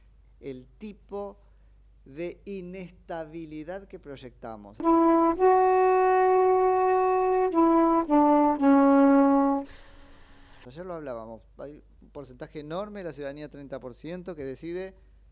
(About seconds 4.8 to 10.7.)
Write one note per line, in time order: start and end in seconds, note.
4.80 5.34 E4
5.35 7.49 F#4
7.49 8.03 E4
8.05 8.56 D4
8.56 9.64 C#4